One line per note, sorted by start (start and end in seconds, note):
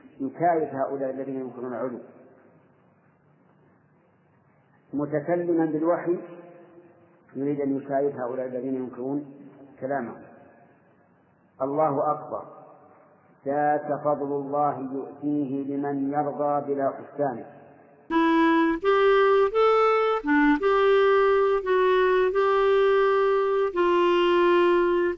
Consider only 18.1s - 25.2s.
18.10 18.78 E4
18.82 19.51 G4
19.51 20.21 A4
20.23 20.58 D4
20.59 21.62 G4
21.62 22.31 F#4
22.31 23.72 G4
23.73 25.14 F4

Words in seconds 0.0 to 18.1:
يكايد هؤلاء الذين ينكرون علو. متكلما بالوحي يريد أن يكايد هؤلاء الذين ينكرون كلامه. الله أكبر. ذاك فضل الله يؤتيه لمن يرضى بلا حسان